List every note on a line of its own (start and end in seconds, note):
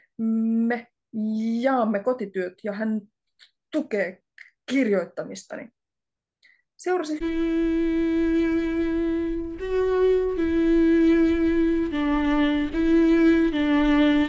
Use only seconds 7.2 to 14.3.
7.20 9.57 E4
9.59 10.37 F#4
10.37 11.91 E4
11.91 12.70 D4
12.73 13.52 E4
13.52 14.28 D4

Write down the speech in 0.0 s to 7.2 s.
Me jaamme kotityöt ja hän tukee kirjoittamistani. Seurasi